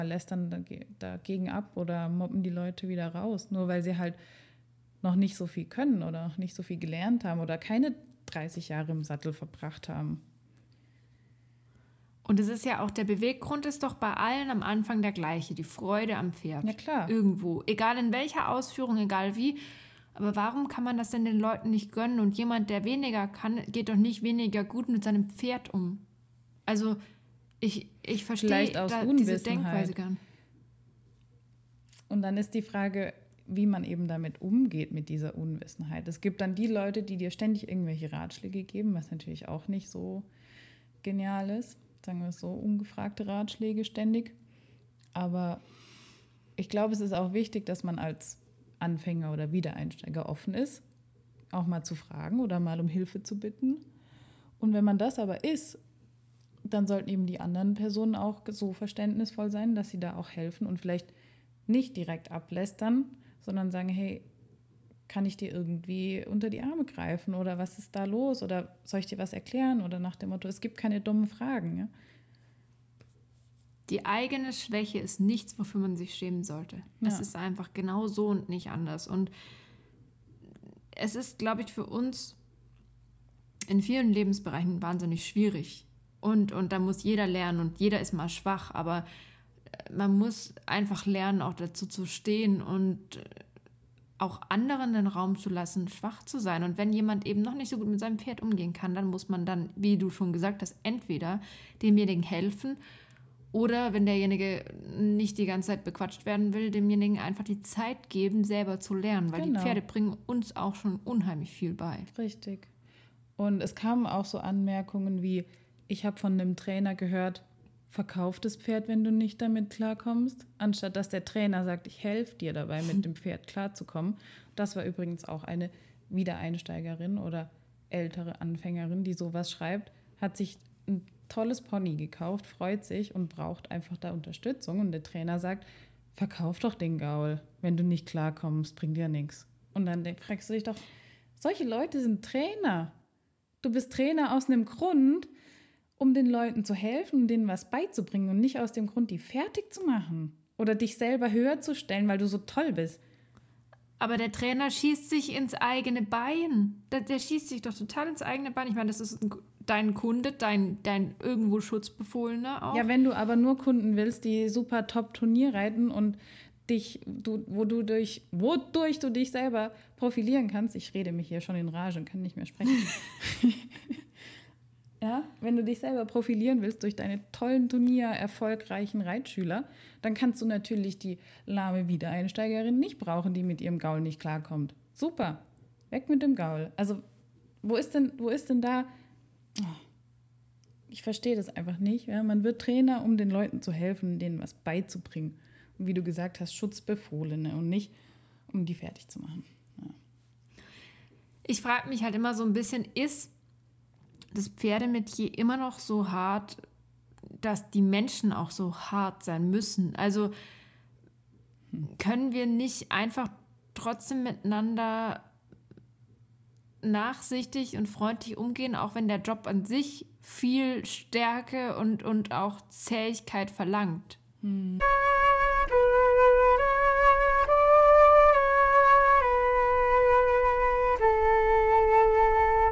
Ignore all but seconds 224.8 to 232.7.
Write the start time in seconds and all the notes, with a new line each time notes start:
224.80 C#5
225.70 B4
226.57 C#5
227.47 D5
228.33 C#5
229.21 B4
230.99 A4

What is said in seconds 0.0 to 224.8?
lässt dann dagegen ab oder mobben die Leute wieder raus, nur weil sie halt noch nicht so viel können oder noch nicht so viel gelernt haben oder keine 30 Jahre im Sattel verbracht haben. Und es ist ja auch, der Beweggrund ist doch bei allen am Anfang der gleiche, die Freude am Pferd. Ja, klar. Irgendwo. Egal in welcher Ausführung, egal wie. Aber warum kann man das denn den Leuten nicht gönnen? Und jemand, der weniger kann, geht doch nicht weniger gut mit seinem Pferd um. Also, ich, ich verstehe da, diese Denkweise gern. Und dann ist die Frage, wie man eben damit umgeht mit dieser Unwissenheit. Es gibt dann die Leute, die dir ständig irgendwelche Ratschläge geben, was natürlich auch nicht so genial ist sagen wir es so, ungefragte Ratschläge ständig. Aber ich glaube, es ist auch wichtig, dass man als Anfänger oder Wiedereinsteiger offen ist, auch mal zu fragen oder mal um Hilfe zu bitten. Und wenn man das aber ist, dann sollten eben die anderen Personen auch so verständnisvoll sein, dass sie da auch helfen und vielleicht nicht direkt ablästern, sondern sagen, hey, kann ich dir irgendwie unter die Arme greifen oder was ist da los oder soll ich dir was erklären oder nach dem Motto, es gibt keine dummen Fragen. Ja? Die eigene Schwäche ist nichts, wofür man sich schämen sollte. Es ja. ist einfach genau so und nicht anders. Und es ist, glaube ich, für uns in vielen Lebensbereichen wahnsinnig schwierig. Und, und da muss jeder lernen und jeder ist mal schwach, aber man muss einfach lernen, auch dazu zu stehen und auch anderen den Raum zu lassen, schwach zu sein. Und wenn jemand eben noch nicht so gut mit seinem Pferd umgehen kann, dann muss man dann, wie du schon gesagt hast, entweder demjenigen helfen oder wenn derjenige nicht die ganze Zeit bequatscht werden will, demjenigen einfach die Zeit geben, selber zu lernen, weil genau. die Pferde bringen uns auch schon unheimlich viel bei. Richtig. Und es kamen auch so Anmerkungen wie, ich habe von einem Trainer gehört, verkauf das Pferd, wenn du nicht damit klarkommst, anstatt dass der Trainer sagt, ich helfe dir dabei, mit dem Pferd klarzukommen. Das war übrigens auch eine Wiedereinsteigerin oder ältere Anfängerin, die sowas schreibt, hat sich ein tolles Pony gekauft, freut sich und braucht einfach da Unterstützung. Und der Trainer sagt, verkauf doch den Gaul, wenn du nicht klarkommst, bringt dir nichts. Und dann fragst du dich doch, solche Leute sind Trainer. Du bist Trainer aus einem Grund, um den Leuten zu helfen, denen was beizubringen und nicht aus dem Grund, die fertig zu machen oder dich selber höher zu stellen, weil du so toll bist. Aber der Trainer schießt sich ins eigene Bein. Der, der schießt sich doch total ins eigene Bein. Ich meine, das ist ein, dein Kunde, dein, dein irgendwo Schutzbefohlener auch. Ja, wenn du aber nur Kunden willst, die super top Turnier reiten und dich, du, wo du durch, wodurch du dich selber profilieren kannst. Ich rede mich hier schon in Rage und kann nicht mehr sprechen. Ja, wenn du dich selber profilieren willst durch deine tollen Turnier erfolgreichen Reitschüler, dann kannst du natürlich die lahme Wiedereinsteigerin nicht brauchen, die mit ihrem Gaul nicht klarkommt. Super, weg mit dem Gaul. Also wo ist denn, wo ist denn da? Oh. verstehe das einfach nicht. Ja? Man wird Trainer, um den Leuten zu helfen, denen was beizubringen. Und wie du gesagt hast, Schutzbefohlene und nicht, um die fertig zu machen. Ja. Ich frage mich halt immer so ein bisschen, ist das Pferdemetier immer noch so hart, dass die Menschen auch so hart sein müssen? Also können wir nicht einfach trotzdem miteinander nachsichtig und freundlich umgehen, auch wenn der Job an sich viel Stärke und, und auch Zähigkeit verlangt. Hm.